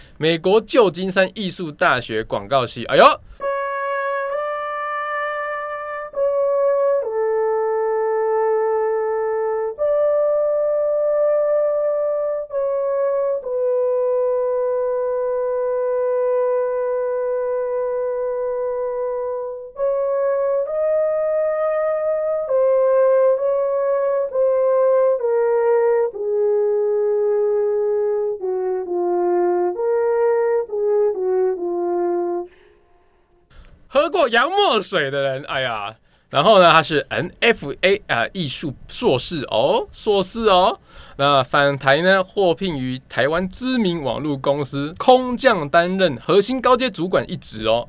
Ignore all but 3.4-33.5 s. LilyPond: \new Staff \with { instrumentName = "horn" } { \time 4/4 \tempo 4 = 66 cis''4 d''2 cis''4 | a'2. d''4~ | d''2 cis''4 b'4~ | b'1~ |
b'2 cis''4 dis''4~ | dis''4 c''4 cis''4 c''4 | ais'4 gis'2~ gis'8 fis'8 | f'4 ais'4 gis'8 fis'8 f'4 | }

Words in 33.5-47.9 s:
喝过洋墨水的人，哎呀，然后呢，他是 NFA 啊艺术硕士哦，硕士哦。那返台呢，获聘于台湾知名网络公司空降，担任核心高阶主管一职哦。